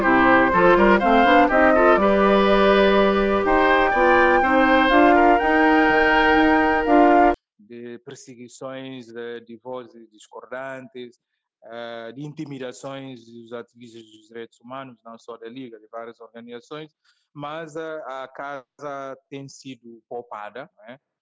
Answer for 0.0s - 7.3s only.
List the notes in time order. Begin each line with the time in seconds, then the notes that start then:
0.00 C3 E4 G4 C5
0.53 F3 F4 A4
0.76 G3 A#4
0.99 A3 C4 C5 F5
1.24 B3 D4
1.48 C4 D#4 G4 D#5
1.74 F4 A4
1.96 G3 G4 B4 D5
3.44 D#4 C5 G5
3.90 B3 F4 D5
4.41 C4 D#4 C5
4.89 D4 F4 F5
5.14 A#4
5.38 D#4 G5
5.89 D#3
6.35 D#4
6.84 D4 F4 F5